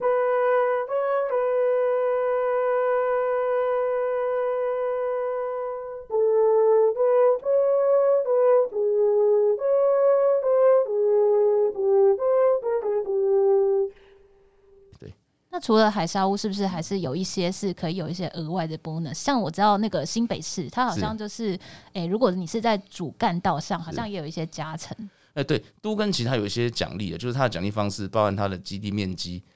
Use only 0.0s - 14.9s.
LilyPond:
\new Staff \with { instrumentName = "horn" } { \time 4/4 \tempo 4 = 138 b'2 cis''4 b'4~ | b'1~ | b'1~ | b'2 a'2 |
b'4 cis''2 b'4 | gis'2 cis''2 | c''4 gis'2 g'4 | c''4 ais'8 gis'8 g'2 | }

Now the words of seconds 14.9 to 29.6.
对。那除了海沙屋，是不是还是有一些是可以有一些额外的 bonus？像我知道那个新北市，它好像就是，诶、欸，如果你是在主干道上，好像也有一些加成。哎，对，都跟其他有一些奖励的，就是它的奖励方式包含它的基地面积、